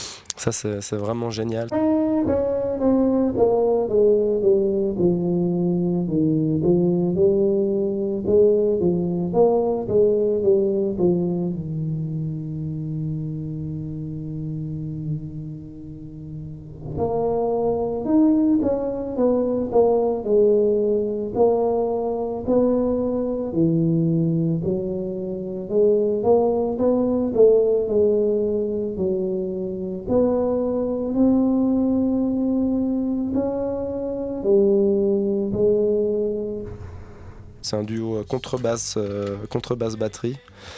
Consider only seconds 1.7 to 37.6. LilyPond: \new Staff \with { instrumentName = "tuba" } { \time 4/4 \tempo 4 = 55 dis'8 cis'8 c'8 ais8 gis8 g8 f4 | dis8 f8 g4 gis8 f8 ais8 gis8 | g8 f8 dis2.~ | dis2 ais4 dis'8 cis'8 |
b8 ais8 gis4 ais4 b4 | e4 fis4 gis8 ais8 b8 a8 | gis4 fis4 b4 c'4~ | c'4 cis'4 g4 gis4 | }